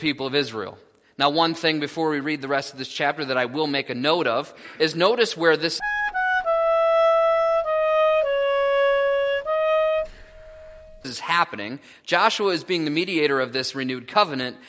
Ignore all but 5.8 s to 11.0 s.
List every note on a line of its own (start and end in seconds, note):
5.80 6.10 G#5
6.13 6.43 F#5
6.44 7.64 E5
7.64 8.23 D#5
8.23 9.43 C#5
9.44 10.04 D#5